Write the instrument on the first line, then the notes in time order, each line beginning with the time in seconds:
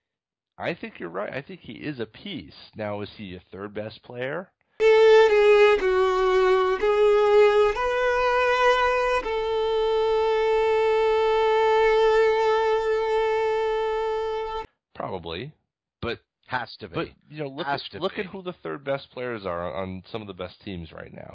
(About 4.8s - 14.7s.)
violin
4.80 A4
5.29 G#4
5.81 F#4
6.80 G#4
7.75 B4
9.24 A4